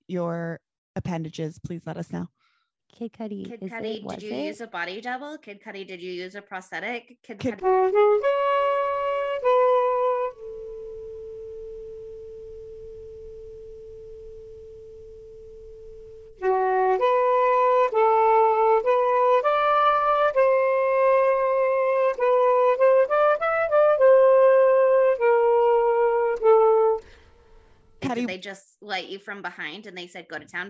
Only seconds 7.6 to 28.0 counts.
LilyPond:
\new Staff \with { instrumentName = "saxophone" } { \time 4/4 \tempo 4 = 99 fis'8 gis'8 cis''2 b'4~ | b'8 a'2.~ a'8~ | a'1~ | a'2~ a'8 fis'4 b'8~ |
b'4 a'4. b'4 d''8~ | d''4 c''2. | b'4 c''8 d''8 e''8 d''8 c''4~ | c''4 ais'2 a'4 | }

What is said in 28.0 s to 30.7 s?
Cudi- did they just light you from behind and they said go to town,